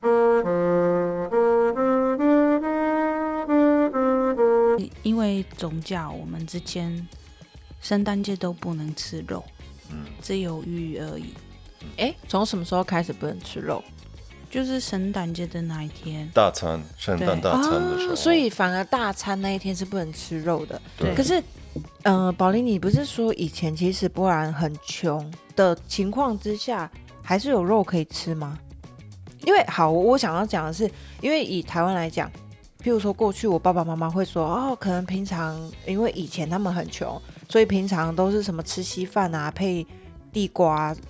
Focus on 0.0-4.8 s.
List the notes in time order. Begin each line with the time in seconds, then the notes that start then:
0.02 A#3
0.43 F3
1.30 A#3
1.74 C4
2.17 D4
2.61 D#4
3.47 D4
3.92 C4
4.36 A#3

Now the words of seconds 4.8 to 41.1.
因为宗教，我们之间圣诞节都不能吃肉，嗯，只有鱼而已。哎，从什么时候开始不能吃肉？就是圣诞节的那一天，大餐，圣诞大餐的时候。所以反而大餐那一天是不能吃肉的。对，可是。嗯，宝林，你不是说以前其实波兰很穷的情况之下，还是有肉可以吃吗？因为好，我想要讲的是，因为以台湾来讲，譬如说过去我爸爸妈妈会说，哦，可能平常因为以前他们很穷，所以平常都是什么吃稀饭啊，配地瓜